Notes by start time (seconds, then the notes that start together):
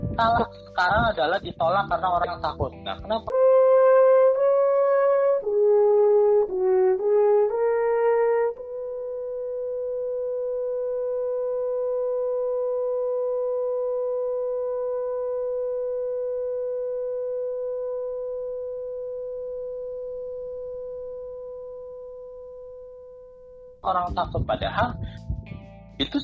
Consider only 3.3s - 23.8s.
3.30 C5
4.35 C#5
5.42 G#4
6.48 F#4
6.98 G#4
7.50 A#4
8.56 B4